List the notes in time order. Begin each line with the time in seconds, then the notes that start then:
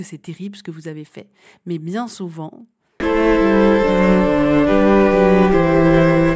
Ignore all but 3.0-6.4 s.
3.00 A3 E4 A4 C5
3.39 G3
3.83 F#3 D4
4.25 D3
4.66 G3 G4 B4
5.11 F#3
5.51 E3 E4 C5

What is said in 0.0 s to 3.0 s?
c'est terrible ce que vous avez fait. Mais bien souvent,